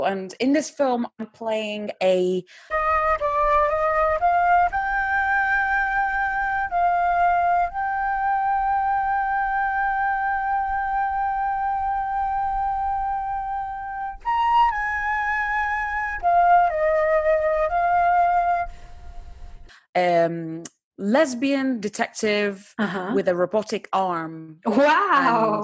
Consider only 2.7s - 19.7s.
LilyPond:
\new Staff \with { instrumentName = "flute" } { \time 4/4 \tempo 4 = 120 dis''4 d''4 dis''4 f''4 | g''1 | f''2 g''2~ | g''1~ |
g''1~ | g''2. ais''4 | gis''2. f''4 | dis''2 f''2 | }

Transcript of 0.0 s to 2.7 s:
And in this film, I'm playing a